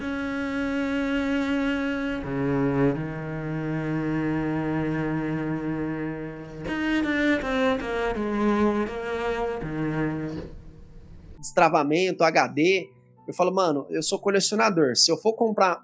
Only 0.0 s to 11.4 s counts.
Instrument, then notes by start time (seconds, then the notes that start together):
cello
0.00 C#4
2.23 C#3
2.95 D#3
6.67 D#4
7.04 D4
7.42 C4
7.80 A#3
8.14 G#3
8.87 A#3
9.62 D#3